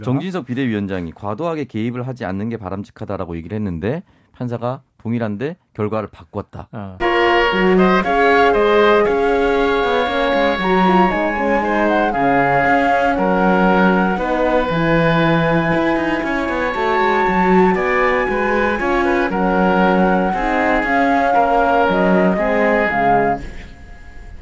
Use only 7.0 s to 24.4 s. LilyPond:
<<
  \new Staff \with { instrumentName = "flute" } { \time 4/4 \tempo 4 = 117 cis''4. dis''8 f''4 dis''4 | f''2. ais''4 | gis''4. fis''8 f''2 | fis''2. gis''4~ |
gis''2. a''4~ | a''4 gis''2. | fis''2. f''4~ | f''4 dis''2 f''4 | }
  \new Staff \with { instrumentName = "oboe" } { \time 4/4 ais'4. c''8 cis''4 c''4 | cis''1~ | cis''4 c''4 gis'2 | ais'2 b'2~ |
b'2 cis''2~ | cis''4 d''4 b'4 cis''8 b'8 | ais'2 gis'2 | ais'2 gis'2 | }
  \new Staff \with { instrumentName = "horn" } { \time 4/4 f'4 fis'4 gis'2~ | gis'2 cis'4 fis'8 f'8 | dis'8 cis'8 dis'4 cis'2~ | cis'2 dis'4 e'4~ |
e'2. fis'4~ | fis'2. f'4 | cis'2 dis'4 cis'4~ | cis'2 c'4 gis4 | }
  \new Staff \with { instrumentName = "cello" } { \time 4/4 ais4 fis4 cis'4 gis4 | cis'4. b8 ais8 gis8 fis4 | gis2 cis4 cis'4 | fis2 b4 e4~ |
e4 e'8 dis'8 cis'8 b8 a8 gis8 | fis4 b4 gis4 cis'4 | fis2 c'4 cis'4 | ais4 fis4 gis4 cis4 | }
>>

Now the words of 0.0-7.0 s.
정진석 비대위원장이 과도하게 개입을 하지 않는 게 바람직하다라고 얘기를 했는데 판사가 동일한데 결과를 바꿨다. 어.